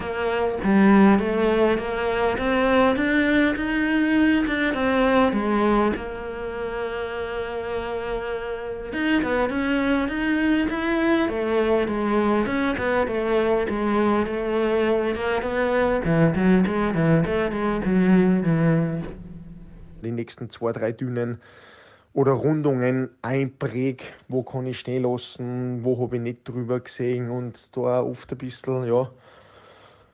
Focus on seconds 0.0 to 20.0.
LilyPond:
\new Staff \with { instrumentName = "cello" } { \time 4/4 \tempo 4 = 101 ais4 g4 a4 ais4 | c'4 d'4 dis'4. d'8 | c'4 gis4 ais2~ | ais2. dis'8 b8 |
cis'4 dis'4 e'4 a4 | gis4 cis'8 b8 a4 gis4 | a4. ais8 b4 e8 fis8 | gis8 e8 a8 gis8 fis4 e4 | }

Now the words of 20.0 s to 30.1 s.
die nächsten zwei, drei Dünen oder Rundungen einpräge, wo kann ich stehen lassen, wo habe ich nicht drüber gesehen und da oft ein bisschen, ja,